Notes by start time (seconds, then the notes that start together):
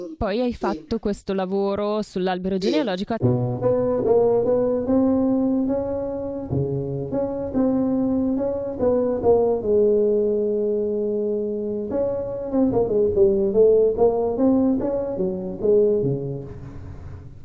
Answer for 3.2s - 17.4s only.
3.21 B2
3.61 B3
4.05 A#3
4.45 B3
4.86 C4
5.67 C#4
6.50 C#3
7.11 C#4
7.54 C4
8.36 C#4
8.79 B3
9.22 A#3
9.62 G#3
11.90 C#4
12.51 C4
12.72 A#3
12.88 G#3
13.15 G3
13.53 A3
13.97 A#3
14.37 C4
14.80 C#4
15.17 F#3
15.61 G#3
16.02 C#3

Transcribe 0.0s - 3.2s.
hai, poi hai fatto sì. questo lavoro sull'albero genealogico sì.